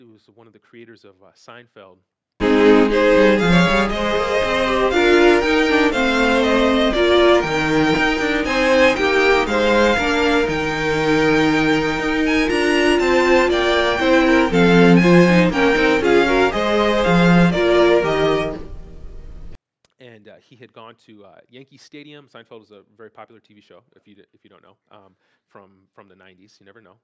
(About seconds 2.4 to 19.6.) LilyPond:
<<
  \new Staff \with { instrumentName = "violin" } { \time 4/4 \tempo 4 = 119 gis'4 c''4 f''4 dis''4~ | dis''4 f''4 g''4 f''4 | dis''4 d''4 g''2 | gis''4 g''4 f''2 |
g''2.~ g''8 gis''8 | ais''4 a''4 g''2 | f''4 gis''4 g''4 f''4 | dis''4 f''4 d''4 dis''4 | }
  \new Staff \with { instrumentName = "violin" } { \time 4/4 dis'4 gis'4~ gis'16 cis''8. c''4~ | c''4 ais'2 c''4~ | c''4 ais'2. | c''4 g'4 c''4 ais'4~ |
ais'1~ | ais'4 c''4 d''4 c''8 ais'8 | a'4 c''4 ais'4 gis'8 ais'8 | c''2 ais'2 | }
  \new Staff \with { instrumentName = "viola" } { \time 4/4 c'4 dis'4 gis'2~ | gis'8 g'8 f'4 dis'8 d'8 c'4~ | c'4 f'4 dis'2~ | dis'2. d'4 |
dis'1 | f'2. e'4 | c'4 f'8 dis'8 cis'8 dis'8 f'8 fis'8 | gis'2 f'4 g'4 | }
  \new Staff \with { instrumentName = "cello" } { \time 4/4 gis4. g8 f8 g8 gis8 ais8 | c'4 d'4 dis'4 a4~ | a4 ais4 dis4 dis'8 d'8 | c'4 ais4 gis4 ais4 |
dis2. dis'4 | d'4 c'4 ais4 c'4 | f2 ais8 c'8 cis'4 | gis4 f4 ais4 dis4 | }
>>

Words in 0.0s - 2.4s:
who was one of the creators of uh, Seinfeld.